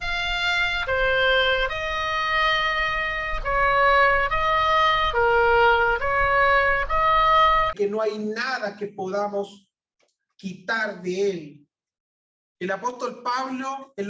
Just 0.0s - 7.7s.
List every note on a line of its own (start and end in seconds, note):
0.00 0.86 F5
0.87 1.69 C5
1.69 3.41 D#5
3.44 4.29 C#5
4.29 5.13 D#5
5.13 5.99 A#4
6.00 6.85 C#5
6.88 7.73 D#5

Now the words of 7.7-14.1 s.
que no hay nada que podamos quitar de él. El apóstol Pablo, en